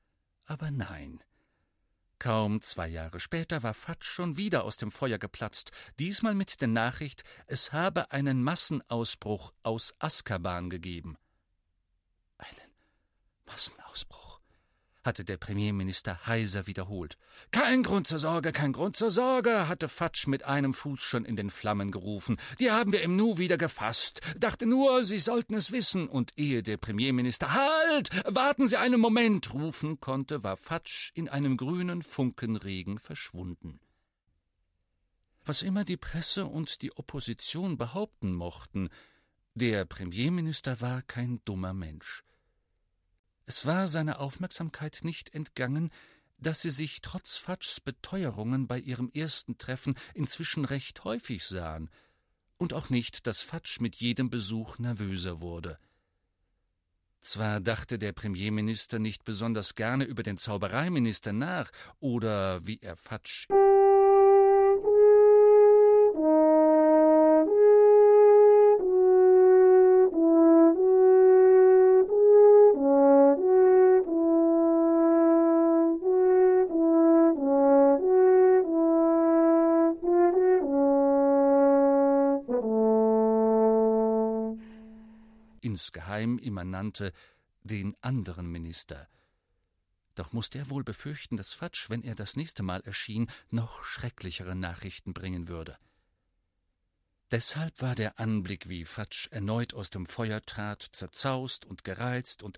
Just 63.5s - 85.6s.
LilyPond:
\new Staff \with { instrumentName = "horn" } { \time 4/4 \tempo 4 = 91 g'2 gis'2 | dis'2 gis'2 | fis'2 e'4 fis'4~ | fis'4 gis'4 cis'4 fis'4 |
e'2. fis'4 | e'4 cis'4 fis'4 e'4~ | e'4 f'8 fis'8 cis'2~ | cis'8. b16 a2. | }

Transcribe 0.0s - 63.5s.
Aber nein. Kaum zwei Jahre später war Fatsch schon wieder aus dem Feuer geplatzt, diesmal mit der Nachricht, es habe einen Massenausbruch aus Azkaban gegeben. Einen Massenausbruch hatte der Premierminister heiser wiederholt. Kein Grund zur Sorge, kein Grund zur Sorge, hatte Fatsch mit einem Fuß schon in den Flammen gerufen. Die haben wir im Nu wieder gefasst. Dachte nur, Sie sollten es wissen. Und ehe der Premierminister Halt! Warten Sie einen Moment rufen konnte, war Fatsch in einem grünen Funkenregen verschwunden. Was immer die Presse und die Opposition behaupten mochten, der Premierminister war kein dummer Mensch. Es war seiner Aufmerksamkeit nicht entgangen, dass sie sich trotz Fatschs Beteuerungen bei ihrem ersten Treffen inzwischen recht häufig sahen, und auch nicht, dass Fatsch mit jedem Besuch nervöser wurde. Zwar dachte der Premierminister nicht besonders gerne über den Zaubereiminister nach oder, wie er Fatsch